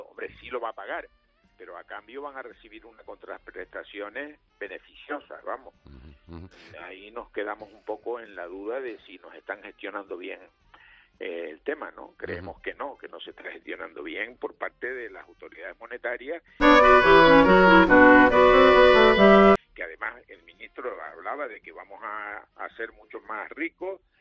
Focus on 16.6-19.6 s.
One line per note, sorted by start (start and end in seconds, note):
16.60 17.02 B3
16.60 16.80 D4
16.60 16.82 C#5
16.60 17.00 D5
16.80 17.01 F#4
16.80 17.43 B4
17.00 17.46 E3
17.00 17.24 G4
17.00 17.85 C#5
17.26 17.46 C#4
17.43 17.88 F#3
17.43 17.67 F#4
17.43 17.86 A#4
17.67 17.86 E4
17.86 18.30 B2
17.86 18.29 D4
17.86 18.30 F#4
17.86 18.30 B4
18.30 18.51 B3
18.30 19.16 F#4
18.30 19.56 B4
18.30 19.15 D5
18.52 18.73 C4
18.73 18.93 B3
18.93 19.15 A3
19.16 19.56 G3
19.16 19.56 G4
19.16 19.56 E5